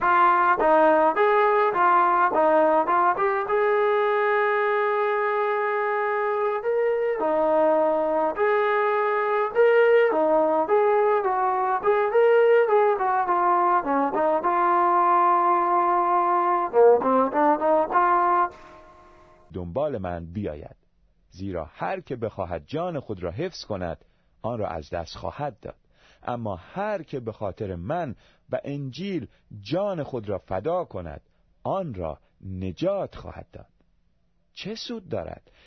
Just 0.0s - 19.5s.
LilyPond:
\new Staff \with { instrumentName = "trombone" } { \time 4/4 \tempo 4 = 104 f'4 dis'4 gis'4 f'4 | dis'4 f'8 g'8 gis'2~ | gis'2.~ gis'8 ais'8~ | ais'8 dis'2 gis'4.~ |
gis'8 ais'4 dis'4 gis'4 fis'8~ | fis'8 gis'8 ais'4 gis'8 fis'8 f'4 | cis'8 dis'8 f'2.~ | f'4 ais8 c'8 d'8 dis'8 f'4 | }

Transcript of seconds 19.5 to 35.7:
دنبال من بیاید. زیرا هر که بخواهد جان خود را حفظ کند آن را از دست خواهد داد. اما هر که به خاطر من و انجیل جان خود را فدا کند آن را نجات خواهد داد. چه سود دارد